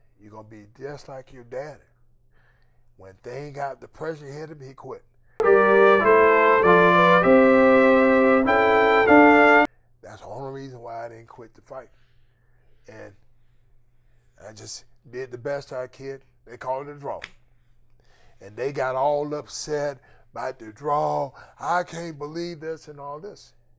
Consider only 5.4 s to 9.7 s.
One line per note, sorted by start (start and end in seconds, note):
5.40 6.03 G3
5.40 5.99 G4
5.40 6.01 A#4
5.40 6.04 D5
5.99 6.63 A3
5.99 6.60 E4
5.99 6.94 A4
5.99 6.62 C5
6.62 7.23 F3
6.62 7.21 F4
6.62 7.23 D5
6.95 7.23 B4
7.21 8.45 C4
7.21 8.42 G4
7.21 8.44 C5
7.21 8.44 E5
8.44 9.05 C#4
8.44 9.05 E4
8.44 9.65 A4
8.44 9.07 G5
9.07 9.65 D4
9.07 9.65 F5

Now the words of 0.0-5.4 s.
you're gonna be just like your daddy. When things got the pressure hit him, he quit.